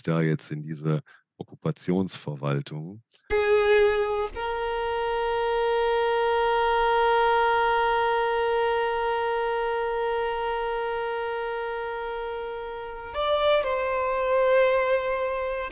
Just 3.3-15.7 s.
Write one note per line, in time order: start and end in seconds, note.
3.30 4.29 G#4
4.34 13.13 A#4
13.13 13.63 D5
13.63 15.70 C5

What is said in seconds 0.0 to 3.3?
da jetzt in diese Okkupationsverwaltung?